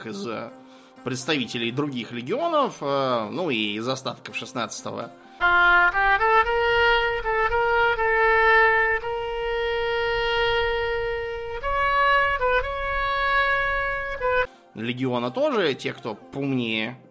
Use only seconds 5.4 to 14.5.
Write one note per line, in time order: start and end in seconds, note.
5.40 5.91 F4
5.92 6.18 G4
6.18 6.44 A4
6.44 7.22 A#4
7.24 7.49 A4
7.49 7.96 A#4
7.96 9.00 A4
9.02 11.60 A#4
11.62 12.39 C#5
12.39 12.62 B4
12.62 14.17 C#5
14.20 14.45 B4